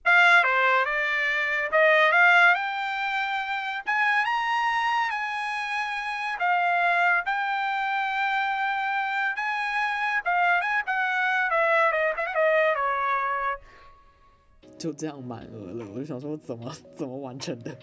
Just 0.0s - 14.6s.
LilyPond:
\new Staff \with { instrumentName = "trumpet" } { \time 4/4 \tempo 4 = 141 f''4 c''4 d''2 | dis''4 f''4 g''2~ | g''4 gis''4 ais''2 | gis''2. f''4~ |
f''4 g''2.~ | g''2 gis''2 | f''4 gis''8 fis''4. e''4 | dis''8 e''16 fis''16 dis''4 cis''2 | }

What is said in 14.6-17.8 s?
就这样满额了。我就想说，怎么怎么完成的？